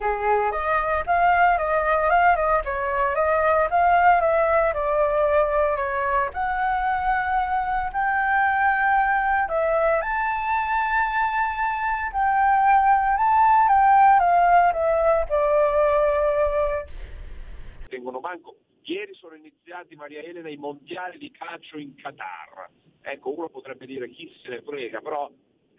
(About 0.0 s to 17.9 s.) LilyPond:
\new Staff \with { instrumentName = "flute" } { \time 4/4 \tempo 4 = 114 gis'4 dis''4 f''4 dis''4 | f''8 dis''8 cis''4 dis''4 f''4 | e''4 d''2 cis''4 | fis''2. g''4~ |
g''2 e''4 a''4~ | a''2. g''4~ | g''4 a''4 g''4 f''4 | e''4 d''2. | }